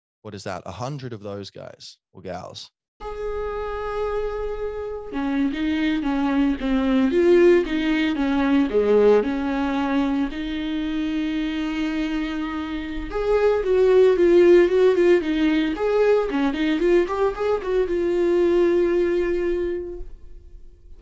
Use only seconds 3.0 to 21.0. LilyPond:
\new Staff \with { instrumentName = "viola" } { \time 4/4 \tempo 4 = 113 gis'1 | cis'8. dis'4 cis'4 c'4 f'16~ | f'8. dis'4 cis'4 gis4 cis'16~ | cis'4.~ cis'16 dis'2~ dis'16~ |
dis'2. gis'4 | fis'4 f'4 fis'8 f'8 dis'4 | gis'4 cis'8 dis'8 f'8 g'8 gis'8 fis'8 | f'1 | }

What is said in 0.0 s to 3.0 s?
what is that? 100 of those guys or gals